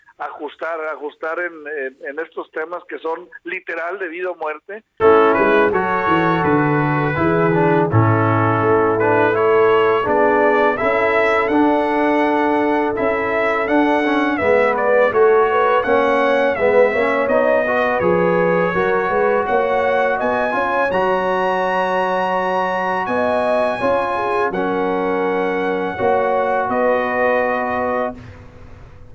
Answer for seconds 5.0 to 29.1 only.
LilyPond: <<
  \new Staff \with { instrumentName = "trumpet" } { \time 4/4 \tempo 4 = 83 a'8 b'8 cis''4 b'2 | a'4. b'8 cis''4 d''4 | e''4 fis''2 e''4 | fis''4 e''8 d''8 cis''4 fis''4 |
e''4 dis''4 cis''2 | fis''4 gis''4 ais''2~ | ais''4 gis''2 fis''4~ | fis''2 dis''2 | }
  \new Staff \with { instrumentName = "horn" } { \time 4/4 e'4 a'2 gis'4 | e'2 a'4 gis'4 | a'1~ | a'4 b'4 a'8 b'8 cis''4 |
b'8 cis''4 b'4. ais'8 b'8 | cis''4 dis''8 cis''2~ cis''8~ | cis''4 dis''4 cis''8 gis'8 ais'4~ | ais'4 cis''4 b'2 | }
  \new Staff \with { instrumentName = "trombone" } { \time 4/4 cis'4 fis'2 e'8 d'8 | cis'4. d'8 e'4 d'4 | e'4 d'2 e'4 | d'8 cis'8 b4 fis'4 cis'4 |
b8 cis'8 dis'8 fis'8 gis'4 fis'4~ | fis'4. f'8 fis'2~ | fis'2 f'4 cis'4~ | cis'4 fis'2. | }
  \new Staff \with { instrumentName = "tuba" } { \time 4/4 a8 gis8 fis8 e8 d4 e4 | a,4 a2 b4 | cis'4 d'2 cis'4 | d'4 gis4 a4 ais4 |
gis8 ais8 b4 f4 fis8 gis8 | ais4 b8 cis'8 fis2~ | fis4 b4 cis'4 fis4~ | fis4 ais4 b2 | }
>>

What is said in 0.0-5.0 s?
ajustar, ajustar en, en, en, estos temas que son literal de vida o muerte,